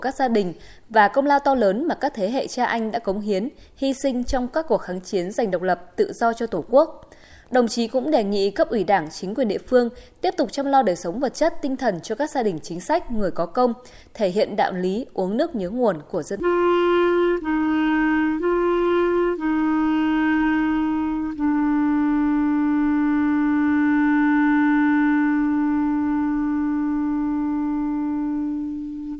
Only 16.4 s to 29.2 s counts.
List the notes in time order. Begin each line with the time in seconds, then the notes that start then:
16.40 F4
17.41 D#4
18.39 F4
19.36 D#4
21.35 D4